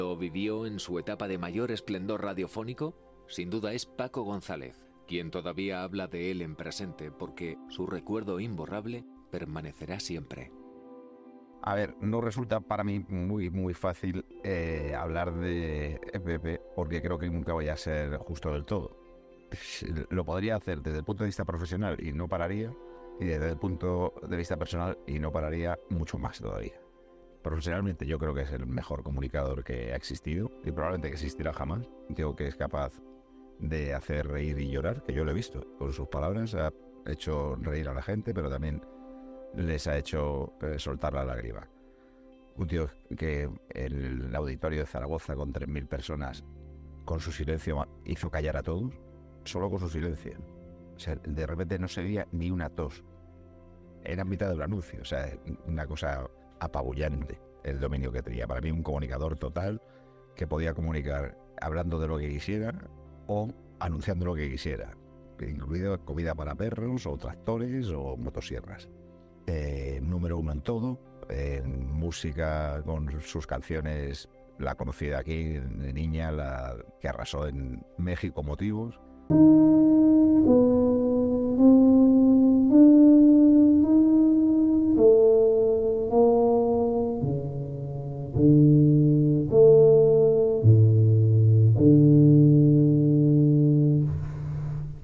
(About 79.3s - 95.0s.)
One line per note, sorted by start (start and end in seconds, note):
79.30 80.43 D#4
80.46 81.57 B3
81.57 82.70 C4
82.70 83.82 D4
83.82 84.96 D#4
84.97 86.10 A3
86.10 87.21 A#3
87.21 88.35 C#3
88.35 89.48 D3
89.50 90.62 A3
90.62 91.75 A2
91.77 94.03 D3